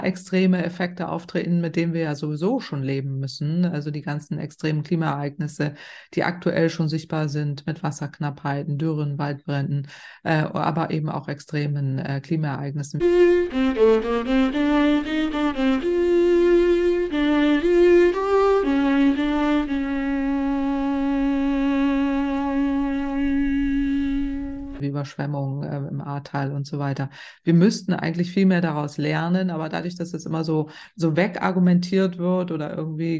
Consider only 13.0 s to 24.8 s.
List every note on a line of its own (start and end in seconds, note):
13.00 13.50 F4
13.52 13.76 C4
13.76 14.01 A3
14.03 14.25 A#3
14.25 14.51 C4
14.53 15.04 D4
15.05 15.31 D#4
15.32 15.54 D4
15.54 15.79 C4
15.82 17.10 F4
17.10 17.62 D4
17.62 18.13 F4
18.13 18.63 G4
18.63 19.15 C#4
19.16 19.67 D4
19.67 24.79 C#4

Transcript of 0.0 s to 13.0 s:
extreme Effekte auftreten, mit denen wir ja sowieso schon leben müssen. Also die ganzen extremen Klimaereignisse, die aktuell schon sichtbar sind mit Wasserknappheiten, Dürren, Waldbränden, äh, aber eben auch extremen äh, Klimaereignissen